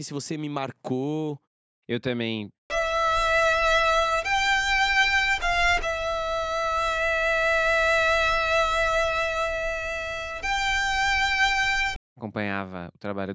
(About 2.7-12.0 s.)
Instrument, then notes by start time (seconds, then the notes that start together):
violin
2.70 E5
4.24 G5
5.41 F5
5.82 E5
10.42 G5